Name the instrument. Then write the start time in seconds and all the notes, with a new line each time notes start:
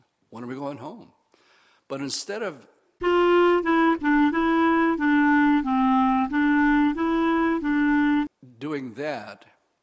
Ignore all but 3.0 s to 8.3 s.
clarinet
3.01 F4
3.63 E4
4.01 D4
4.31 E4
4.98 D4
5.63 C4
6.29 D4
6.94 E4
7.60 D4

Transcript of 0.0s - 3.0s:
when are we going home? But instead of